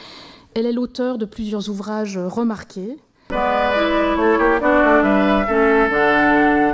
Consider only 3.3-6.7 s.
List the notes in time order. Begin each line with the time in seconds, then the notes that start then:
3.30 G#3 B3 B4 D5
3.74 E4
4.16 A3 A4 C#5
4.38 A#3 G4
4.59 B3 D4 F#4 D5
4.83 A3
5.02 G3 B4 E5
5.46 A3 C#4 A4
5.89 D3 D4 F#5